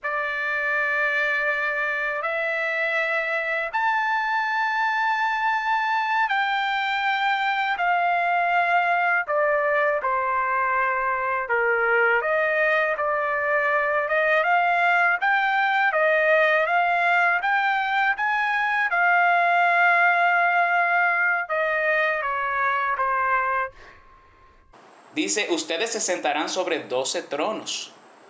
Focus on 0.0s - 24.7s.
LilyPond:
\new Staff \with { instrumentName = "trumpet" } { \time 4/4 \tempo 4 = 81 d''2. e''4~ | e''4 a''2.~ | a''8 g''2 f''4.~ | f''8 d''4 c''2 ais'8~ |
ais'8 dis''4 d''4. dis''8 f''8~ | f''8 g''4 dis''4 f''4 g''8~ | g''8 gis''4 f''2~ f''8~ | f''4 dis''4 cis''4 c''4 | }